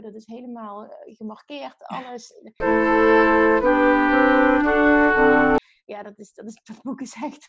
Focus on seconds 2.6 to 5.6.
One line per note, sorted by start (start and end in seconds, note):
2.60 3.60 A3
2.60 3.61 E4
2.60 3.60 A4
2.60 3.60 C5
3.60 4.10 B3
3.60 5.11 D4
3.60 4.64 G4
3.60 4.60 B4
4.10 4.60 C4
4.62 5.12 D4
4.62 5.58 F#4
4.62 5.58 A4
5.14 5.58 D3
5.14 5.58 C4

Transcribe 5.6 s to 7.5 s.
Ja, dat, is, dat, is, dat boek is echt...